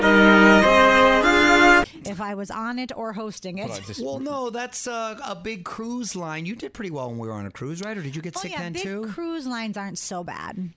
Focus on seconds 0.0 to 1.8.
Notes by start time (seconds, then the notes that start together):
0.00 G3 D#4 A#4 D#5
0.62 C4 G#4 C5
1.21 D4 F4 F5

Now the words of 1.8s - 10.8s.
if I was on it or hosting it. Hold on, just- Well, no, that's uh, a big cruise line. You did pretty well when we were on a cruise, right? Or did you get oh sick yeah, then big too? cruise lines aren't so bad.